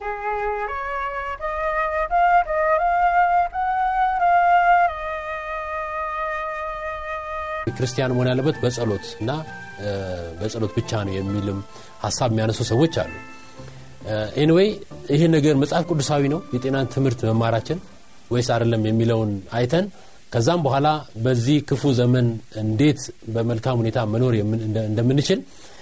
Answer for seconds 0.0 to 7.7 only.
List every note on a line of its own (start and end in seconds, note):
0.01 0.67 G#4
0.67 1.37 C#5
1.39 2.09 D#5
2.09 2.44 F5
2.45 2.78 D#5
2.78 3.48 F5
3.52 4.19 F#5
4.19 4.87 F5
4.87 7.66 D#5